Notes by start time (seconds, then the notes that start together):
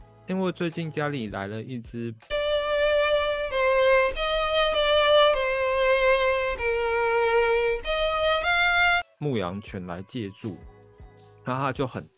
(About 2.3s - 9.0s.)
2.30 D5
3.50 C5
4.15 D#5
4.74 D5
5.33 C5
6.57 A#4
7.84 D#5
8.43 F5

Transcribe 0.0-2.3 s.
因为最近家里来了一只